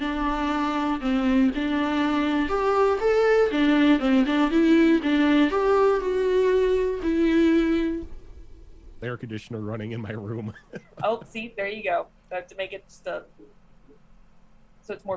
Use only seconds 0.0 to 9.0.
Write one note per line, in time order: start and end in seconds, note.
0.00 1.00 D4
1.00 1.50 C4
1.55 2.49 D4
2.49 2.99 G4
3.00 3.50 A4
3.51 3.99 D4
3.99 4.24 C4
4.25 4.50 D4
4.50 5.00 E4
5.02 5.50 D4
5.50 6.00 G4
6.00 7.00 F#4
7.02 8.03 E4